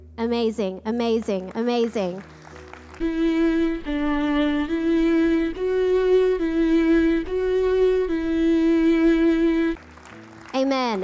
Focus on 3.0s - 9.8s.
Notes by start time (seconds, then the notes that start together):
3.00 E4
3.85 D4
4.68 E4
5.55 F#4
6.39 E4
7.26 F#4
8.08 E4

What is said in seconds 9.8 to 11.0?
Amen.